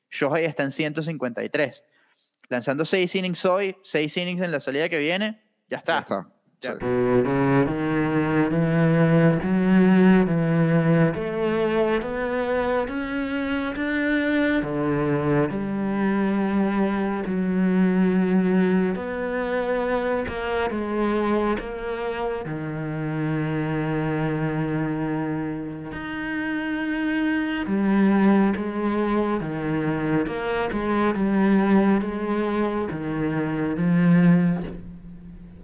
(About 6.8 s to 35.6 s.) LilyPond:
\new Staff \with { instrumentName = "cello" } { \time 4/4 \tempo 4 = 69 b,8 cis8 dis4 e4 fis4 | e4 a4 b4 cis'4 | d'4 d4 g2 | fis2 b4. ais8 |
gis4 ais4 dis2~ | dis2 dis'2 | g4 gis4 dis4 ais8 gis8 | g4 gis4 dis4 f4 | }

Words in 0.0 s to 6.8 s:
Shohei está en 153. Lanzando 6 innings hoy, 6 innings en la salida que viene, ya está. Ya, está.